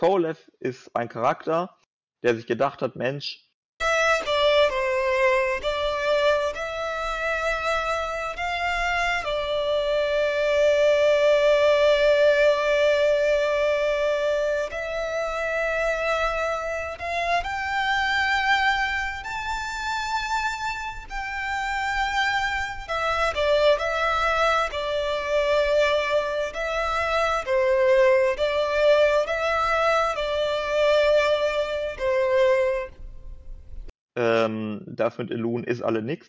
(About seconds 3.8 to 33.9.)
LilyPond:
\new Staff \with { instrumentName = "violin" } { \time 4/4 \tempo 4 = 66 e''8 d''8 c''4 d''4 e''4~ | e''4 f''4 d''2~ | d''1 | e''2~ e''8 f''8 g''4~ |
g''4 a''2 g''4~ | g''4 e''8 d''8 e''4 d''4~ | d''4 e''4 c''4 d''4 | e''4 d''2 c''4 | }